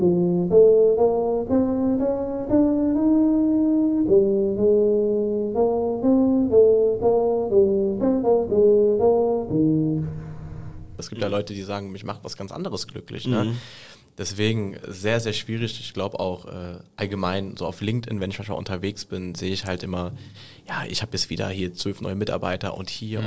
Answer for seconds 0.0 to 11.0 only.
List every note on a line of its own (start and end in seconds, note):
0.00 0.49 F3
0.50 0.97 A3
0.97 1.46 A#3
1.49 1.98 C4
1.99 2.48 C#4
2.49 2.94 D4
2.94 4.05 D#4
4.08 4.56 G3
4.56 5.54 G#3
5.54 6.02 A#3
6.02 6.50 C4
6.50 6.99 A3
7.01 7.50 A#3
7.50 7.99 G3
8.00 8.23 C4
8.23 8.48 A#3
8.49 8.99 G#3
8.99 9.48 A#3
9.50 9.99 D#3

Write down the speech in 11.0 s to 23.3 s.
Es gibt mhm. ja Leute, die sagen, mich macht was ganz anderes glücklich, ne? Mhm. Deswegen sehr, sehr schwierig. Ich glaube auch äh, allgemein, so auf LinkedIn, wenn ich manchmal unterwegs bin, sehe ich halt immer, ja, ich habe jetzt wieder hier zwölf neue Mitarbeiter und hier mhm.